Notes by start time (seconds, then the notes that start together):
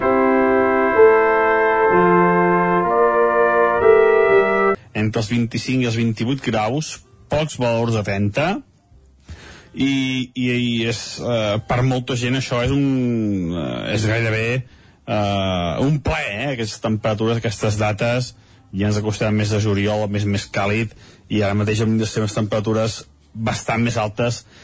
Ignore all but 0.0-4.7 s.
0.00 C4 E4 G4 C5
0.94 A3 A4
1.90 F3 F4
2.84 A#3 A#4 D5
3.80 A3 G4 E5
4.29 G3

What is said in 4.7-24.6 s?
entre els 25 i els 28 graus, pocs valors de 30, i, i, i és, eh, per molta gent això és un eh, és gairebé eh, un plaer, eh, aquestes temperatures, aquestes dates ja ens acostem més de juliol, més més càlid i ara mateix hem de ser unes temperatures bastant més altes